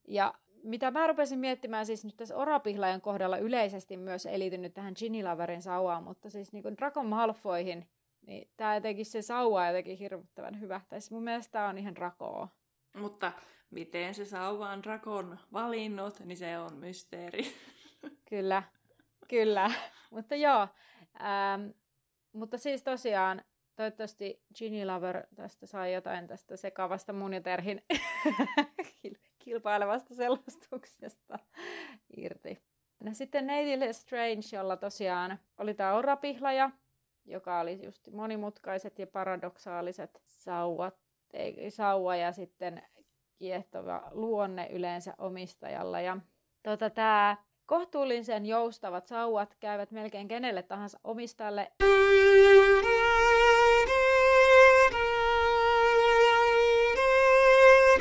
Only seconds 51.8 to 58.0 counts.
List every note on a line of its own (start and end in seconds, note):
51.80 52.82 G4
52.82 53.85 A#4
53.87 54.90 C5
54.91 56.95 A#4
56.95 57.98 C5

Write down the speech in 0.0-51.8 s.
Ja mitä mä rupesin miettimään siis nyt tässä Orapihlajan kohdalla yleisesti myös ei liity nyt tähän Ginny Loverin sauvaan, mutta siis niin kuin Draco Malfoihin, niin tämä jotenkin se sauva on jotenkin hirvittävän hyvä. Tai siis mun mielestä tämä on ihan Dracoa. Mutta miten se sauva on Drakon valinnut, niin se on mysteeri. Kyllä. Kyllä, mutta joo. Ähm, mutta siis tosiaan, toivottavasti Ginny Lover tästä sai jotain tästä sekavasta mun ja Terhin kilpailevasta selostuksesta irti. No sitten Neitille Strange, jolla tosiaan oli tämä orapihlaja, joka oli just monimutkaiset ja paradoksaaliset sauvat. sauva ja sitten kiehtova luonne yleensä omistajalla. Ja tota, tämä kohtuullisen joustavat sauvat käyvät melkein kenelle tahansa omistajalle.